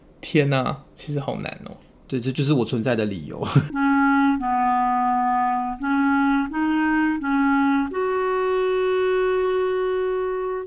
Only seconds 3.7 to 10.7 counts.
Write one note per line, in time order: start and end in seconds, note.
3.70 4.38 C#4
4.38 5.77 B3
5.78 6.48 C#4
6.49 7.19 D#4
7.19 7.88 C#4
7.90 10.66 F#4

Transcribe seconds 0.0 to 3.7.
天哪，其实好难哦。对，这就是我存在的理由。